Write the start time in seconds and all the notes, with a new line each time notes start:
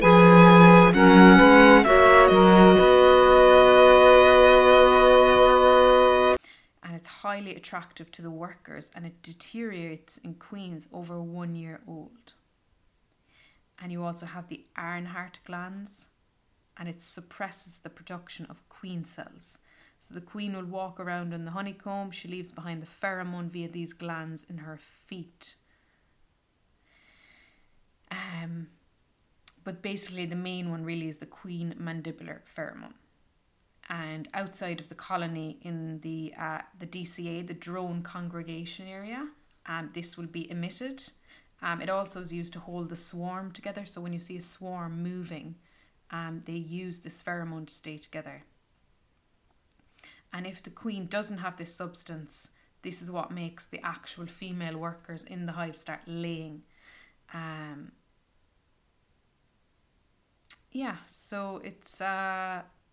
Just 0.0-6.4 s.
0.00 F3 G#4 B4 G#5
0.93 F#3 C#4 A#4 F#5
1.36 G#3 B4
1.84 A#3 F#4 C#5 E5
2.27 F#3 A#4 D#5
2.77 B3 B4